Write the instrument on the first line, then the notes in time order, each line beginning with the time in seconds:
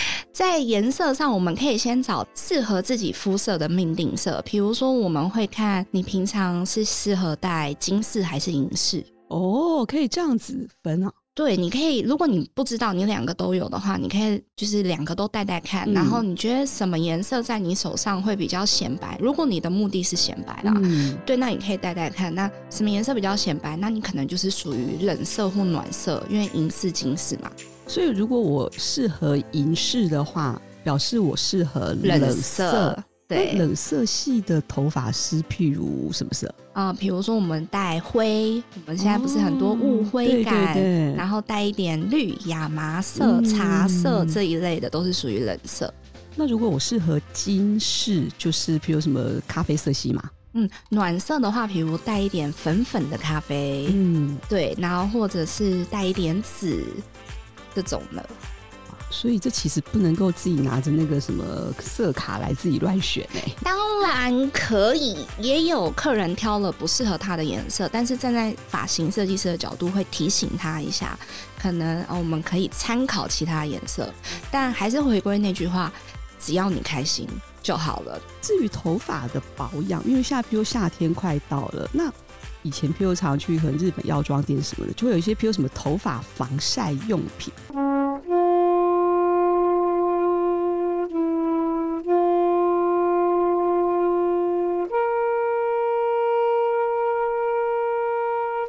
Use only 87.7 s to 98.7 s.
saxophone
87.70 C#4
88.23 F4
91.07 E4
92.01 F4
94.89 A#4